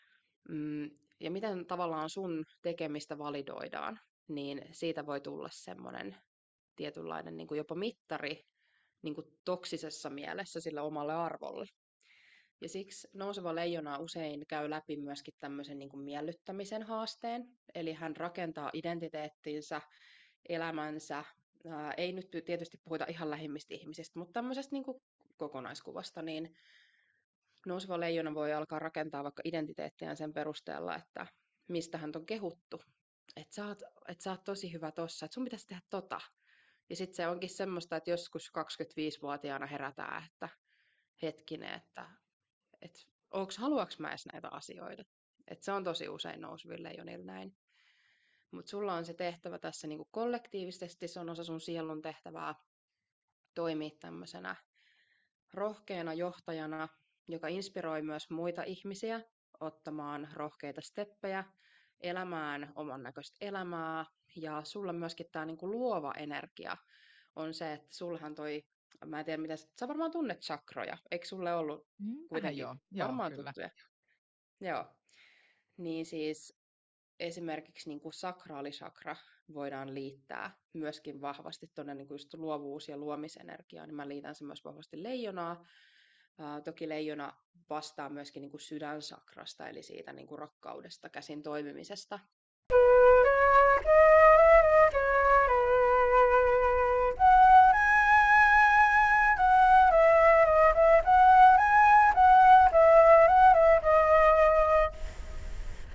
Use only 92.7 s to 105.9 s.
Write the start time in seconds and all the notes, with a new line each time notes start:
92.70 B4
93.24 C#5
93.84 D#5
94.36 E5
94.62 D#5
94.92 C#5
95.47 B4
97.17 F#5
97.72 G#5
99.36 F#5
99.90 E5
100.45 D#5
100.74 E5
101.04 F#5
101.57 G#5
102.14 F#5
102.72 E5
103.27 F#5
103.53 E5
103.81 D#5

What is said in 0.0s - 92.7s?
mm, ja miten tavallaan sun tekemistä validoidaan, niin siitä voi tulla semmoinen tietynlainen niin kuin jopa mittari niin kuin toksisessa mielessä sille omalle arvolle. Ja siksi nouseva leijona usein käy läpi myöskin tämmöisen niin kuin miellyttämisen haasteen, eli hän rakentaa identiteettinsä, elämänsä, ää, ei nyt tietysti puhuta ihan lähimmistä ihmisistä, mutta tämmöisestä niin kuin kokonaiskuvasta, niin nouseva leijona voi alkaa rakentaa vaikka identiteettiään sen perusteella, että mistä hän on kehuttu. Että sä, et sä oot tosi hyvä tossa, että sun pitäisi tehdä tota. Ja sitten se onkin semmoista, että joskus 25-vuotiaana herätään, että hetkinen, että, että onks, haluaks mä edes näitä asioita. Että se on tosi usein nousuville jo näin. Mutta sulla on se tehtävä tässä niinku kollektiivisesti, se on osa sun sielun tehtävää toimia tämmöisenä rohkeana johtajana, joka inspiroi myös muita ihmisiä ottamaan rohkeita steppejä, elämään oman näköistä elämää. Ja sulla myöskin tämä niinku luova energia on se, että sulhan toi, mä en tiedä mitä, sä varmaan tunnet chakroja, eikö sulle ollut mm, kuitenkin joo, varmaan joo, tuttuja? Joo. Niin siis esimerkiksi niin kuin sakraalisakra voidaan liittää myöskin vahvasti tuonne niin just luovuus- ja luomisenergiaan, niin mä liitän sen myös vahvasti leijonaa, Toki leijona vastaa myöskin niin kuin sydänsakrasta, eli siitä niin kuin rakkaudesta, käsin toimimisesta